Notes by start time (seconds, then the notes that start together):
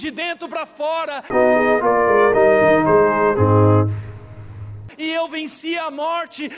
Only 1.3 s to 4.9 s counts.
1.30 B3 D#4 F#4 D#5
1.55 G#4
1.80 A#3 F4 A#4 D5
2.07 G#3
2.33 G3 D#4 D#5
2.61 D#3
2.85 G#3 G#4 C5
3.35 G#2 C4 D#4 G#4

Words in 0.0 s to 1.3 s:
de dentro para fora,